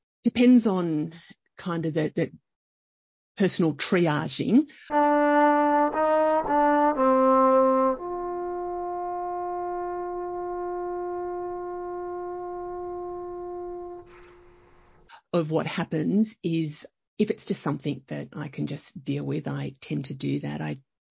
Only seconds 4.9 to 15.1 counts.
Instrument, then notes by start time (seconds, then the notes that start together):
trombone
4.90 D4
5.93 D#4
6.47 D4
6.95 C4
7.96 F4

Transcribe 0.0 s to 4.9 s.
depends on kind of the, the personal triaging